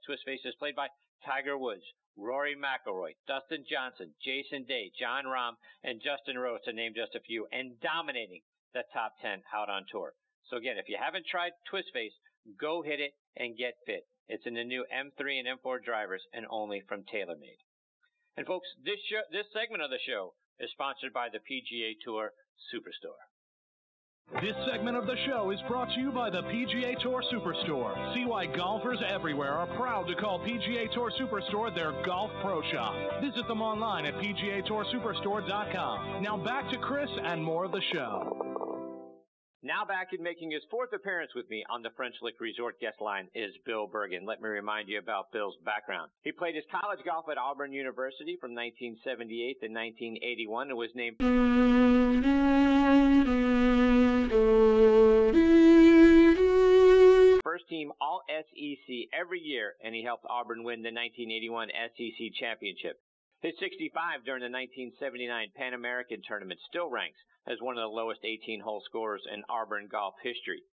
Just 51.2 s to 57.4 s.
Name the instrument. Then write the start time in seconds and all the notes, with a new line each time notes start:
viola
51.20 B3
52.23 C#4
53.25 B3
54.30 A3
55.33 E4
56.35 F#4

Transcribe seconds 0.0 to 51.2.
Twist face is played by Tiger Woods, Rory McIlroy, Dustin Johnson, Jason Day, Jon Rahm, and Justin Rose, to name just a few, and dominating the top 10 out on tour. So again, if you haven't tried Twist Face, go hit it and get fit. It's in the new M3 and M4 drivers and only from TaylorMade. And folks, this show, this segment of the show is sponsored by the PGA Tour Superstore. This segment of the show is brought to you by the PGA Tour Superstore. See why golfers everywhere are proud to call PGA Tour Superstore their golf pro shop. Visit them online at PGATourSuperstore.com. Now back to Chris and more of the show. Now back and making his fourth appearance with me on the French Lick Resort guest line is Bill Bergin. Let me remind you about Bill's background. He played his college golf at Auburn University from 1978 to 1981 and was named